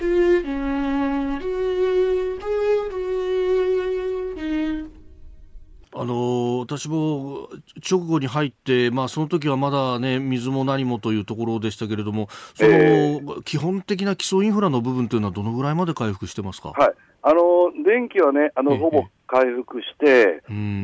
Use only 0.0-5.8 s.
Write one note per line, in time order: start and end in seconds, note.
0.00 0.44 F4
0.44 1.40 C#4
1.40 2.38 F#4
2.41 2.90 G#4
2.90 4.35 F#4
4.35 4.84 D#4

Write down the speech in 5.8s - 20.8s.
あの私も直後に入って、まあ、その時はまだ、ね、水も何もというところでしたけれども、その、え基本的な基礎インフラの部分というのは、どのぐらいまで回復してますか？はい。あの、電気はね、あの、ええほぼ回復して、うん。